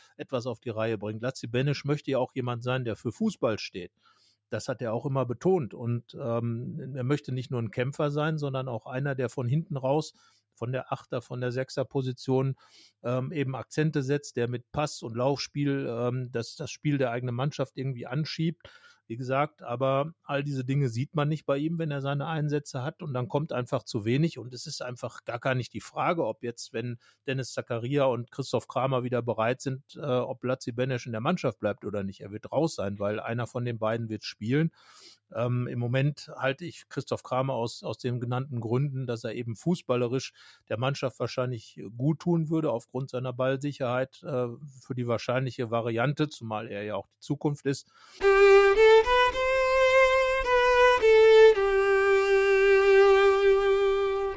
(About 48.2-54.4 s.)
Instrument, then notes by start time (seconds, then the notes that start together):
violin
48.21 G4
48.75 A4
49.04 B4
49.33 C5
50.44 B4
51.01 A4
51.54 G4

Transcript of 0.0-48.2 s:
etwas auf die Reihe bringt. Lazzi Benisch möchte ja auch jemand sein, der für Fußball steht. Das hat er auch immer betont. Und ähm, er möchte nicht nur ein Kämpfer sein, sondern auch einer, der von hinten raus von der Achter, von der Sechser Position ähm, eben Akzente setzt, der mit Pass und Laufspiel ähm, das, das Spiel der eigenen Mannschaft irgendwie anschiebt wie gesagt, aber all diese Dinge sieht man nicht bei ihm, wenn er seine Einsätze hat und dann kommt einfach zu wenig und es ist einfach gar gar nicht die Frage, ob jetzt, wenn Dennis Zakaria und Christoph Kramer wieder bereit sind, äh, ob Lazzi Benesch in der Mannschaft bleibt oder nicht. Er wird raus sein, weil einer von den beiden wird spielen. Ähm, Im Moment halte ich Christoph Kramer aus, aus den genannten Gründen, dass er eben fußballerisch der Mannschaft wahrscheinlich gut tun würde, aufgrund seiner Ballsicherheit äh, für die wahrscheinliche Variante, zumal er ja auch die Zukunft ist.